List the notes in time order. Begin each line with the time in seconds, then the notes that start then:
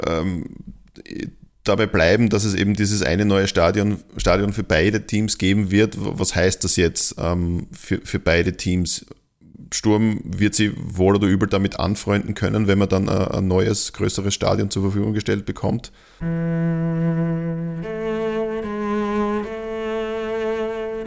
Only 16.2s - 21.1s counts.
16.20 E3
17.83 A3
18.63 G#3
19.44 A3